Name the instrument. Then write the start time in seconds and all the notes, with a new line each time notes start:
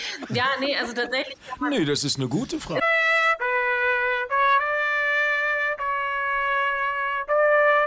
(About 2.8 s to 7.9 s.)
trumpet
2.80 E5
3.39 B4
4.29 C#5
4.59 D5
5.78 C#5
7.27 D5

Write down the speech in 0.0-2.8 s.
Ja, nee, also tatsächlich. nee, das ist eine gute Frage.